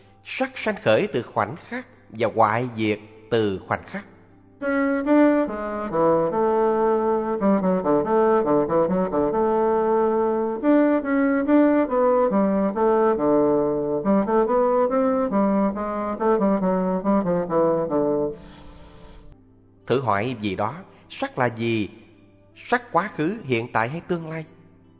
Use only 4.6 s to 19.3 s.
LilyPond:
\new Staff \with { instrumentName = "bassoon" } { \time 4/4 \tempo 4 = 140 cis'4 d'4 gis4 e4 | a2~ a8 g8 fis8 d8 | a4 d8 e8 fis8 d8 a4~ | a2 d'4 cis'4 |
d'4 b4 g4 a4 | d2 g8 a8 b4 | c'4 g4 gis4 a8 g8 | fis4 g8 f8 e4 d4 | }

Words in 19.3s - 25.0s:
Thử hỏi gì đó, sắc là gì? Sắc quá khứ, hiện tại hay tương lai?